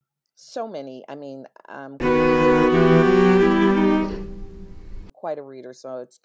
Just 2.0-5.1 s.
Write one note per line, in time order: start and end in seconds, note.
2.00 2.72 D#3
2.00 4.08 B3
2.00 3.38 F#4
2.00 2.70 B4
2.71 3.06 E3
2.71 4.09 G4
3.06 3.40 F#3
3.40 4.10 G3
3.40 3.74 E4
3.74 4.08 D#4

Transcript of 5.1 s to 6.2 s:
quite a reader, so it's.